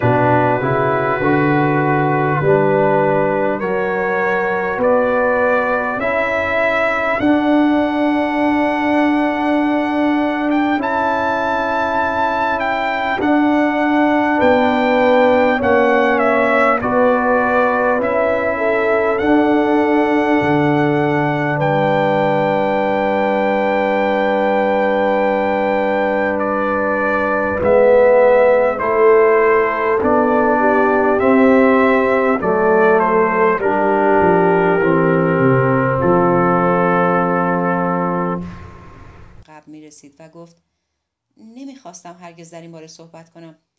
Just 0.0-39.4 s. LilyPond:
<<
  \new Staff \with { instrumentName = "trumpet" } { \time 4/4 \tempo 4 = 50 b'2. cis''4 | d''4 e''4 fis''2~ | fis''8. g''16 a''4. g''8 fis''4 | g''4 fis''8 e''8 d''4 e''4 |
fis''2 g''2~ | g''2 d''4 e''4 | c''4 d''4 e''4 d''8 c''8 | ais'2 a'2 | }
  \new Staff \with { instrumentName = "horn" } { \time 4/4 fis'2 b'4 ais'4 | b'4 a'2.~ | a'1 | b'4 cis''4 b'4. a'8~ |
a'2 b'2~ | b'1 | a'4. g'4. a'4 | g'2 f'2 | }
  \new Staff \with { instrumentName = "trombone" } { \time 4/4 d'8 e'8 fis'4 d'4 fis'4~ | fis'4 e'4 d'2~ | d'4 e'2 d'4~ | d'4 cis'4 fis'4 e'4 |
d'1~ | d'2. b4 | e'4 d'4 c'4 a4 | d'4 c'2. | }
  \new Staff \with { instrumentName = "tuba" } { \time 4/4 b,8 cis8 d4 g4 fis4 | b4 cis'4 d'2~ | d'4 cis'2 d'4 | b4 ais4 b4 cis'4 |
d'4 d4 g2~ | g2. gis4 | a4 b4 c'4 fis4 | g8 f8 e8 c8 f2 | }
>>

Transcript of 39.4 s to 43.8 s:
قبل می رسید و گفت نمی‌خواستم هرگز در این باره صحبت کنم.